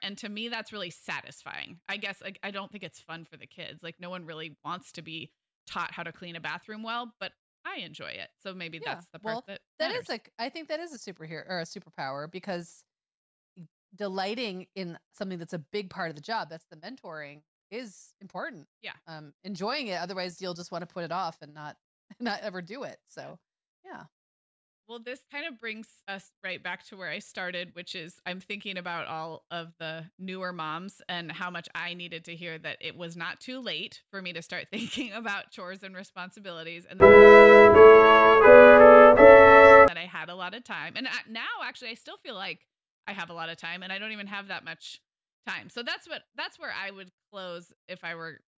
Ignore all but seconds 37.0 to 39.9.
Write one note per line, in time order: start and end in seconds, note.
37.00 37.71 G#3
37.00 38.40 E4
37.00 37.71 B4
37.00 37.73 E5
37.72 38.45 A3
37.72 38.44 A4
37.72 38.42 C#5
38.40 39.17 B3
38.40 39.12 G#4
38.40 38.78 B4
38.40 39.16 D5
38.79 39.15 A4
39.16 39.88 C#4
39.16 39.88 A4
39.16 39.88 C#5
39.16 39.88 E5